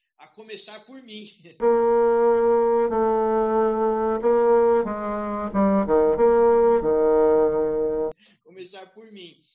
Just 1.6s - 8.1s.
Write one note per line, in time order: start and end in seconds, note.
1.60 2.89 A#3
2.89 4.19 A3
4.21 4.84 A#3
4.84 5.49 G#3
5.53 5.86 G3
5.86 6.16 D#3
6.16 6.81 A#3
6.81 8.12 D#3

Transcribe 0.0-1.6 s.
a começar por mim,